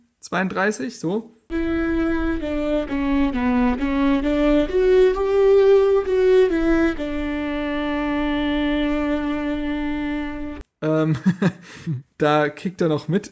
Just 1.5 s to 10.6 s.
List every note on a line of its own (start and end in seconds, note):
1.50 2.40 E4
2.40 2.86 D4
2.88 3.33 C#4
3.33 3.78 B3
3.79 4.22 C#4
4.22 4.68 D4
4.68 5.14 F#4
5.14 6.05 G4
6.05 6.50 F#4
6.50 6.95 E4
6.97 10.61 D4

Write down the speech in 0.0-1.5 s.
U32, so.